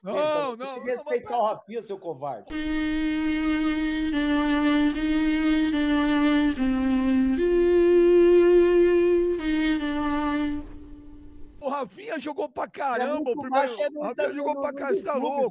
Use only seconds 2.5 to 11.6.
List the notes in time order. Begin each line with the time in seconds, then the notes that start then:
2.50 D#4
4.12 D4
4.95 D#4
5.72 D4
6.57 C4
7.38 F4
9.38 D#4
9.79 D4